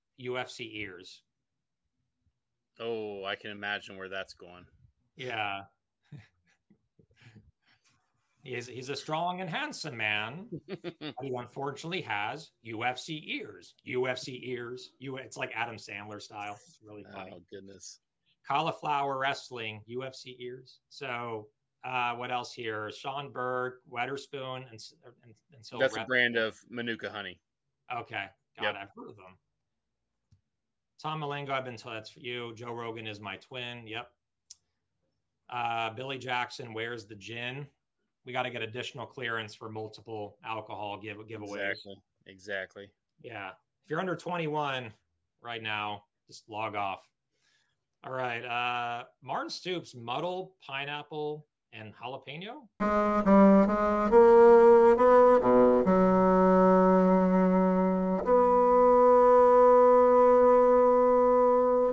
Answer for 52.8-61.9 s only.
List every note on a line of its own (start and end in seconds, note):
52.80 53.23 G#3
53.24 53.67 G3
53.67 54.10 G#3
54.10 54.96 A#3
54.96 55.40 B3
55.40 55.84 B2
55.85 58.24 F#3
58.24 61.93 B3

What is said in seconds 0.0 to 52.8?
UFC ears. Oh, I can imagine where that's going. Yeah. He's, he's a strong and handsome man. he unfortunately has UFC ears. UFC ears. You, it's like Adam Sandler style. It's really oh, funny. Oh goodness. Cauliflower wrestling, UFC ears. So uh, what else here? Sean Burke, Weatherspoon, and and, and so that's a brand of Manuka honey. Okay, God, yep. I've heard of them. Tom Malengo, I've been told that's for you. Joe Rogan is my twin. Yep. Uh, Billy Jackson, where's the gin? We got to get additional clearance for multiple alcohol give giveaways. Exactly. Exactly. Yeah. If you're under 21 right now, just log off. All right. Uh, Martin Stoops, muddle, pineapple, and jalapeno.